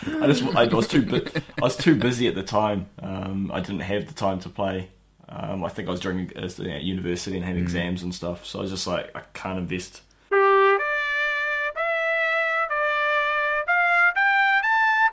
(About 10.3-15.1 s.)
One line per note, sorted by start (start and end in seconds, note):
10.31 10.78 G4
10.78 11.74 D5
11.75 12.69 E5
12.69 13.65 D5
13.66 14.14 F5
14.15 14.62 G5
14.62 15.10 A5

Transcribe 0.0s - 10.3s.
I just, I was too, bu- I was too busy at the time. Um, I didn't have the time to play. Um, I think I was during as the- at university and had exams and stuff, so I was just like, I can't invest.